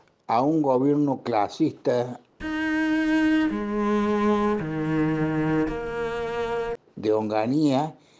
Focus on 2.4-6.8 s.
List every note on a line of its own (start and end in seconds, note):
2.40 3.49 D#4
3.50 4.59 G#3
4.60 5.67 D#3
5.67 6.75 A#3